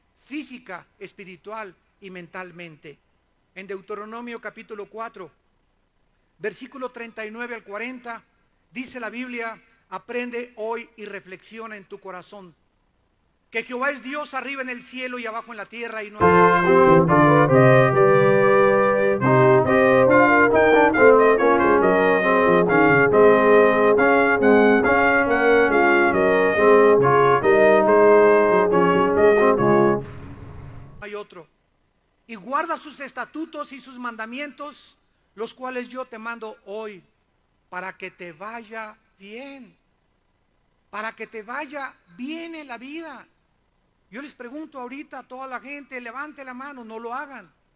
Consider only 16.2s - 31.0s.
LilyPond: <<
  \new Staff \with { instrumentName = "trumpet" } { \time 4/4 \tempo 4 = 139 c''2 d''4 dis''4 | d''2. c''4 | dis''4 f''4 g''4 f''8 dis''8 | cis''8 c''8 dis''2 f''4 |
dis''2 f''4 fis''4 | f''4 fis''4 f''4 dis''4~ | dis''4 cis''4 dis''4 c''4~ | c''4 cis''4 dis''4 cis''4 | }
  \new Staff \with { instrumentName = "horn" } { \time 4/4 a'4 g'4 a'8 b'8 c''4 | b'2. g'4 | c''4. ais'4. c''4 | f'4 ais'4 gis'2~ |
gis'1~ | gis'4 ais'4 f'4 ais'4 | gis'2 ais'4 gis'4~ | gis'2~ gis'8 fis'8 f'4 | }
  \new Staff \with { instrumentName = "trombone" } { \time 4/4 f'4 c'4 f'4 g'4~ | g'2. dis'4 | g'4 f'4 dis'8 d'8 c'4 | cis'2 c'4 cis'4 |
c'2 cis'4 gis4 | cis'1 | c'4 f'4 dis'2~ | dis'4 cis'4. c'8 gis4 | }
  \new Staff \with { instrumentName = "tuba" } { \time 4/4 f4. e8 d4 c4 | g2. c4 | c'4 d'4 dis'4 a4 | ais8 gis8 fis4. f8 dis8 cis8 |
gis2 cis'4 c'4 | cis'4 ais4 gis4 fis4 | gis4 cis4 g4 gis4~ | gis8 fis8 f8 fis8 gis4 cis4 | }
>>